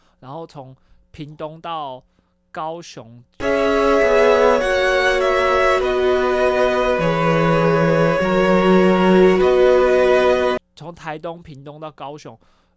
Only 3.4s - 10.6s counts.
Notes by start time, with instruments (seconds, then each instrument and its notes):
3.40 cello C#4, viola G#4, violin C#5 E5
4.02 cello B3
4.60 cello A#3, viola F#4, violin F#5
5.20 violin E5
5.80 cello B3, violin B4 D#5
6.98 cello E3, viola G#4, violin C#5
8.19 cello F#3, viola F#4, violin A#4
9.38 cello B3, violin B4 D#5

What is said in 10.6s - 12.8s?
从台东屏东到高雄，